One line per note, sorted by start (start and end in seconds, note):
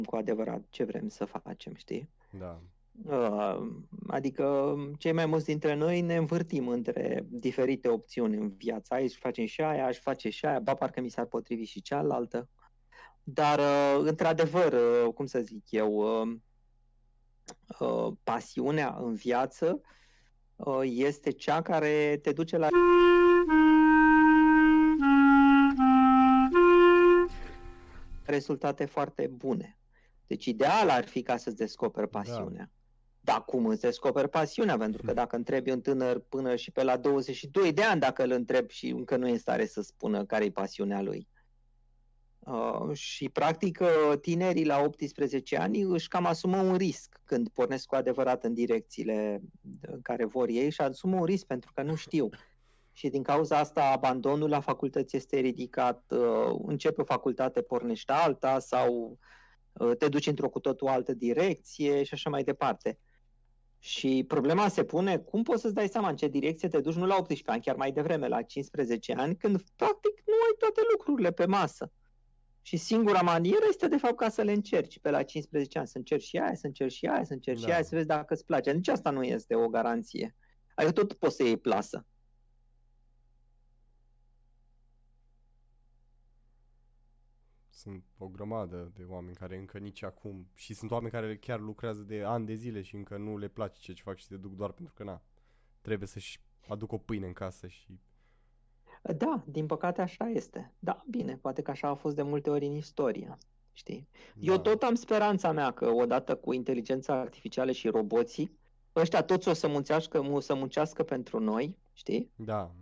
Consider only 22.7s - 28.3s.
22.70 23.45 F4
23.45 24.97 D#4
24.97 25.73 C#4
25.74 26.50 C4
26.51 27.27 F4